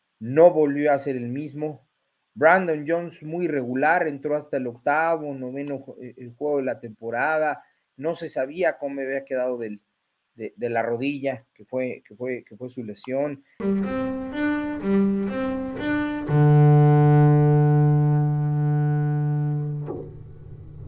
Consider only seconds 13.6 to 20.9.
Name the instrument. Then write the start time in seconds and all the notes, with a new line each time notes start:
double bass
13.60 G3
13.84 C4
14.32 D4
14.80 G3
15.28 C4
15.79 D4
16.28 D3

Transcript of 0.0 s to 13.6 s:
no volvió a ser el mismo. Brandon Jones muy regular, entró hasta el octavo, noveno eh, el juego de la temporada, no se sabía cómo había quedado de, la rodilla, que fue, que, fue, que fue su lesión.